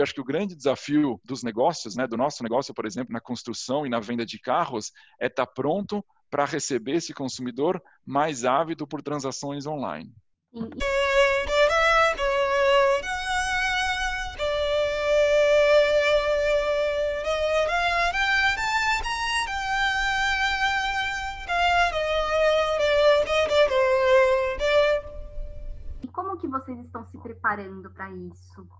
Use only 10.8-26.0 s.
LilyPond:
\new Staff \with { instrumentName = "violin" } { \time 4/4 \tempo 4 = 135 cis''4. d''8 e''4 cis''4~ | cis''4 fis''2. | d''1~ | d''2~ d''8 dis''4 f''8~ |
f''8 g''4 a''4 ais''4 g''8~ | g''1 | f''4 dis''2 d''4 | dis''8 d''8 c''2 d''4 | }